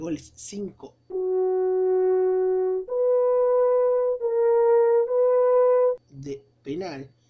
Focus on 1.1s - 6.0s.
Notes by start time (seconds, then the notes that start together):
1.10 F#4
2.88 B4
4.20 A#4
5.07 B4